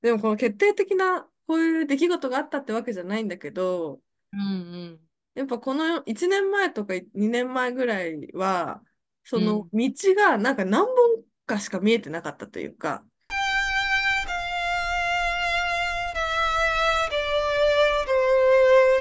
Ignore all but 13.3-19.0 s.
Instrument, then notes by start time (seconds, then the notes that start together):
violin
13.30 G5
14.27 F5
16.14 E5
17.11 D5
18.06 C5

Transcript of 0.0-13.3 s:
でもこの決定的なこういう出来事があったってわけじゃないんだけど、うんうん。やっぱこの1年前とか2年前ぐらいは、そのうん。道がなんか何本かしか見えてなかったというか、